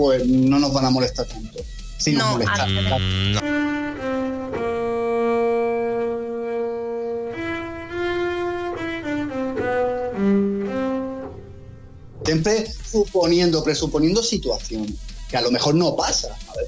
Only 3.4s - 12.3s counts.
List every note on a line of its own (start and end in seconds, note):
3.40 3.96 D4
3.97 4.53 C4
4.55 7.33 A#3
7.33 7.89 E4
7.89 8.73 F4
8.76 9.03 E4
9.03 9.29 D4
9.29 9.57 C4
9.59 10.14 B3
10.14 10.67 G3
10.67 11.23 C4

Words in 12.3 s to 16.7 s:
Siempre suponiendo, presuponiendo situaciones, que a lo mejor no pasa, ¿sabes?